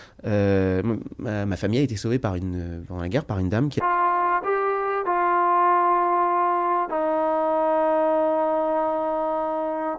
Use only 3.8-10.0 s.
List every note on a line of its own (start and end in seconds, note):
3.80 4.42 F4
4.44 5.05 G4
5.05 6.89 F4
6.89 9.99 D#4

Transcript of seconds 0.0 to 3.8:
Euh, ma, ma famille a été sauvée par une, pendant la guerre par une dame qui